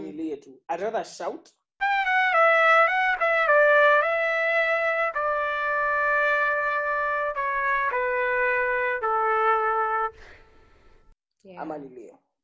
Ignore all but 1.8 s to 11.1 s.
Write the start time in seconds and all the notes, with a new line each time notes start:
1.80 G5
2.05 F#5
2.33 E5
2.87 F#5
3.19 E5
3.47 D5
4.01 E5
5.14 D5
7.35 C#5
7.91 B4
9.01 A4